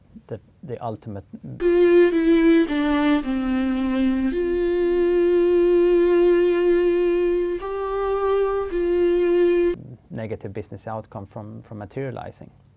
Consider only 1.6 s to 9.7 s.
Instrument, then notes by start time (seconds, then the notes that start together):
viola
1.60 F4
2.12 E4
2.68 D4
3.23 C4
4.32 F4
7.60 G4
8.71 F4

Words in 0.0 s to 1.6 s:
the, the ultimate